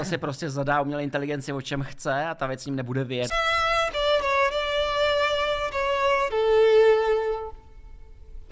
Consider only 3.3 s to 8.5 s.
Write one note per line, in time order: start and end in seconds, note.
3.30 3.90 E5
3.93 4.21 D5
4.21 4.51 C#5
4.51 5.71 D5
5.71 6.30 C#5
6.30 7.50 A4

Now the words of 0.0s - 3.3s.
si prostě zadá umělé inteligenci o čem chce a ta věc s ním nebude vyjednávat.